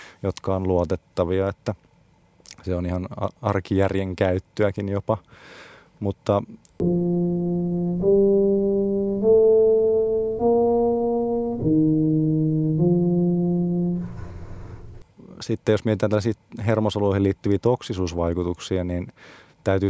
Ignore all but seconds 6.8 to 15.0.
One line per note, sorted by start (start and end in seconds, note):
6.80 8.00 F3
8.01 9.21 G3
9.21 10.38 A3
10.38 11.58 A#3
11.61 12.78 D#3
12.78 13.98 F3